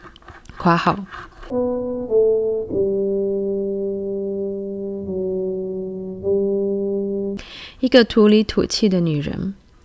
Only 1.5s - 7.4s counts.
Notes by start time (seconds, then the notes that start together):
1.50 B3
2.08 A3
2.72 G3
5.06 F#3
6.22 G3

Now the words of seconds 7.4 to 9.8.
一个土里土气的女人，